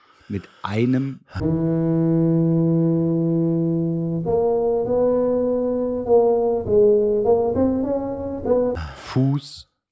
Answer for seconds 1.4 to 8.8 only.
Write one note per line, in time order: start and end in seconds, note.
1.40 4.23 E3
4.25 4.85 A#3
4.85 6.05 B3
6.05 6.65 A#3
6.66 7.24 G#3
7.24 7.54 A#3
7.55 7.83 C4
7.83 8.43 C#4
8.45 8.75 B3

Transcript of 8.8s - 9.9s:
Fuß